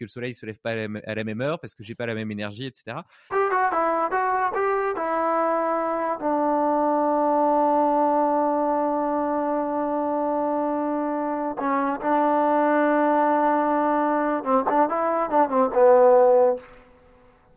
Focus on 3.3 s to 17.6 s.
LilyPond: \new Staff \with { instrumentName = "trombone" } { \time 4/4 \tempo 4 = 145 g'8 fis'8 e'4 fis'4 g'4 | e'2. d'4~ | d'1~ | d'1~ |
d'1 | cis'4 d'2.~ | d'2. c'8 d'8 | e'4 d'8 c'8 b2 | }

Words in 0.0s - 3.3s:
le soleil se lève pas à la, m- à la même heure, parce que j'ai pas la même énergie, etc.